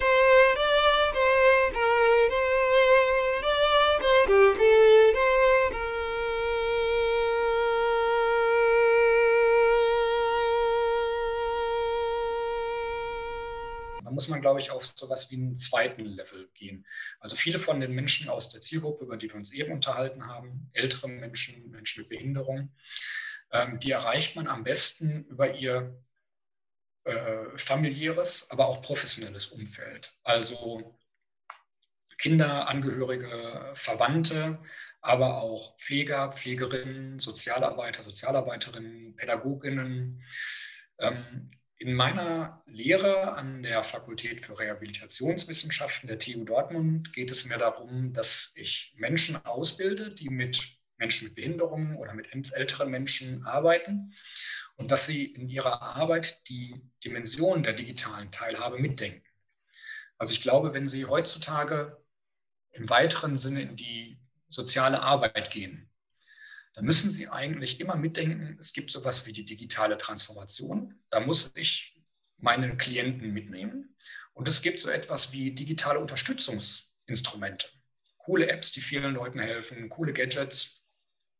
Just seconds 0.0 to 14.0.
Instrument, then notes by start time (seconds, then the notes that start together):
violin
0.00 C5
0.55 D5
1.13 C5
1.74 A#4
2.29 C5
3.42 D5
4.01 C5
4.27 G4
4.58 A4
5.14 C5
5.72 A#4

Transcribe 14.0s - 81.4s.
Da muss man, glaube ich, auf so etwas wie einen zweiten Level gehen. Also viele von den Menschen aus der Zielgruppe, über die wir uns eben unterhalten haben, ältere Menschen, Menschen mit Behinderung, ähm, die erreicht man am besten über ihr äh, familiäres, aber auch professionelles Umfeld. Also Kinder, Angehörige, Verwandte, aber auch Pfleger, Pflegerinnen, Sozialarbeiter, Sozialarbeiterinnen, Pädagoginnen. Ähm, in meiner Lehre an der Fakultät für Rehabilitationswissenschaften der TU Dortmund geht es mir darum, dass ich Menschen ausbilde, die mit Menschen mit Behinderungen oder mit älteren Menschen arbeiten und dass sie in ihrer Arbeit die Dimension der digitalen Teilhabe mitdenken. Also ich glaube, wenn Sie heutzutage im weiteren Sinne in die soziale Arbeit gehen, dann müssen Sie eigentlich immer mitdenken, es gibt sowas wie die digitale Transformation. Da muss ich meine Klienten mitnehmen. Und es gibt so etwas wie digitale Unterstützungsinstrumente. Coole Apps, die vielen Leuten helfen, coole Gadgets.